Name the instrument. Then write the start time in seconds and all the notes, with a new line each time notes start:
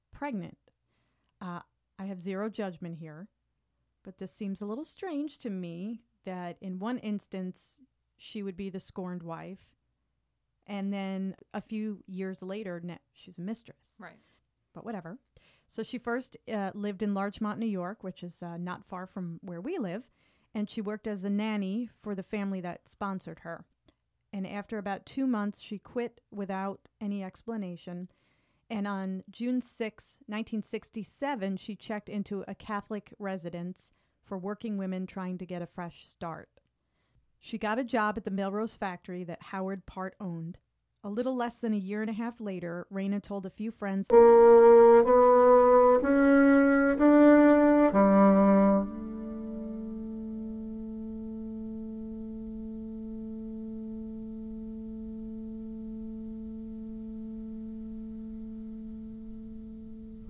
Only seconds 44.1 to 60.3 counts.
bassoon
44.10 A#3
45.04 B3
46.02 C#4
46.97 D4
47.92 G3
48.84 A3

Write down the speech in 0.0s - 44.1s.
pregnant. Uh, I have zero judgment here, but this seems a little strange to me that in one instance she would be the scorned wife, and then a few years later she's a mistress Right. but whatever. So she first uh, lived in Larchmont, New York, which is uh, not far from where we live, and she worked as a nanny for the family that sponsored her. And after about two months, she quit without any explanation. And on June 6, 1967, she checked into a Catholic residence for working women trying to get a fresh start. She got a job at the Melrose factory that Howard part owned. A little less than a year and a half later, Reyna told a few friends